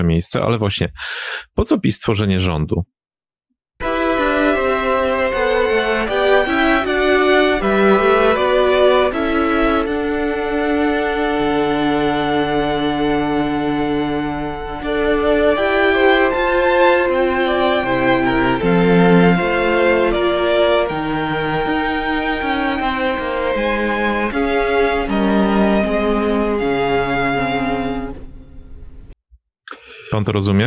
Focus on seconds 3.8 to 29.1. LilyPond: <<
  \new Staff \with { instrumentName = "violin" } { \time 4/4 \tempo 4 = 79 e''2 fis''4 g''4 | fis''4 e''4 d''4 e''4 | fis''1~ | fis''2.~ fis''8 g''8~ |
g''8 a''4 g''2 f''8~ | f''4. d''4 g''4.~ | g''2 gis''4 f''4 | dis''2 f''2 | }
  \new Staff \with { instrumentName = "violin" } { \time 4/4 b'4 c''2 d''8 e''8 | d''4 b'2 a'4~ | a'1~ | a'2~ a'8 d''4. |
c''2 d''8 c''8 ais'8 a'8~ | a'8 c''4 ais'2~ ais'8~ | ais'4 c''2 gis'4 | ais'4 gis'2. | }
  \new Staff \with { instrumentName = "viola" } { \time 4/4 g'2 a'4 g'8 e'8 | fis'4 g'4 fis'4 e'4 | d'1~ | d'2~ d'8 a'4 g'8~ |
g'8 f'2 e'4 c'8~ | c'8 f'2 dis'4.~ | dis'2. cis'4~ | cis'4 c'4 cis'4 c'4 | }
  \new Staff \with { instrumentName = "cello" } { \time 4/4 e'8 d'8 c'4 b8 a8 b8 cis'8 | d'4 g8 a8 b4 cis'4 | d'2 d2~ | d2~ d8 d'4 e'8~ |
e'8 f'4 c'4 c4 f8~ | f8 a4 ais4 dis4 dis'8~ | dis'8 cis'8 c'8 ais8 gis4 cis'4 | g4 gis4 cis2 | }
>>